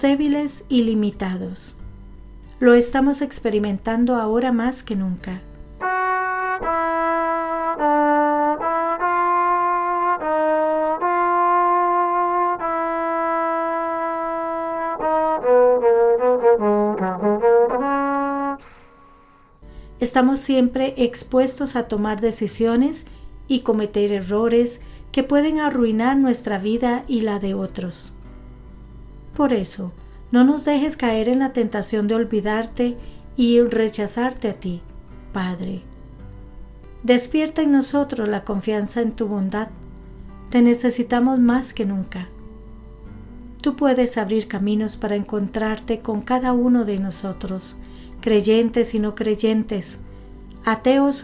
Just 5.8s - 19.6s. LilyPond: \new Staff \with { instrumentName = "trombone" } { \time 4/4 \tempo 4 = 150 fis'2 e'2~ | e'4 d'2 e'4 | f'2. dis'4~ | dis'4 f'2.~ |
f'4 e'2.~ | e'2. dis'4 | b4 ais4 b8 ais8 gis4 | fis8 gis8 ais8. b16 cis'2 | }